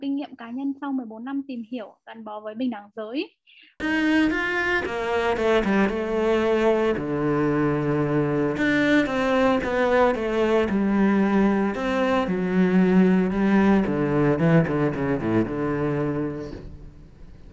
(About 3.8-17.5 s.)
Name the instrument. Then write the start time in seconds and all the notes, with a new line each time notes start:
cello
3.80 D#4
4.30 F4
4.85 A#3
5.37 A3
5.64 G3
5.89 A3
6.97 D3
8.57 D4
9.06 C4
9.63 B3
10.15 A3
10.69 G3
11.75 C4
12.27 F#3
13.30 G3
13.86 D3
14.39 E3
14.67 D3
14.94 C#3
15.19 A2
15.45 D3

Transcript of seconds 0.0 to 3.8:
kinh nghiệm cá nhân sau 14 năm tìm hiểu gắn bó với bình đẳng giới.